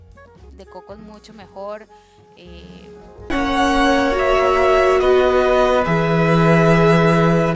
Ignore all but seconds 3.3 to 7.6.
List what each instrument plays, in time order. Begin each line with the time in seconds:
3.30 cello A#3, viola C#4, violin C#5 F#5
4.12 viola F#4
4.18 violin E5
4.99 cello B3, violin B4 D#5
5.84 cello E3, viola G#4, violin E5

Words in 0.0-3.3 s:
de coco es mucho mejor. Eh,